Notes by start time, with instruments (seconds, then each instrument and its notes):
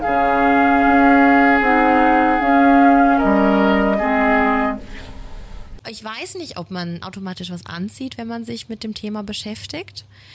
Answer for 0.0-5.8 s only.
0.00 bassoon C#3, oboe G#4, flute F5
0.07 clarinet C#4
0.86 bassoon C#4
1.60 bassoon C4, clarinet D#4, flute F#5
2.39 clarinet C#4, bassoon C#4, flute F5
3.17 oboe A#4, flute D#5
3.23 bassoon G3
3.98 bassoon G#3, clarinet C4, oboe G#4